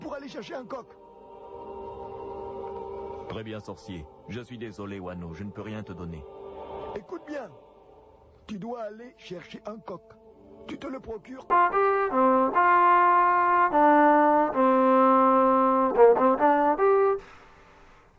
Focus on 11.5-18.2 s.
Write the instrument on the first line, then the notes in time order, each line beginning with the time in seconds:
trombone
11.50 F4
11.72 G4
12.11 C4
12.54 F4
13.71 D4
14.53 C4
15.95 A#3
16.17 C4
16.38 D4
16.77 G4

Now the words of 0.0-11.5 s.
pour aller chercher un coq. Très bien, sorcier. Je suis désolé, Wano, je ne peux rien te donner. Écoute bien. Tu dois aller chercher un coq. Tu te le procures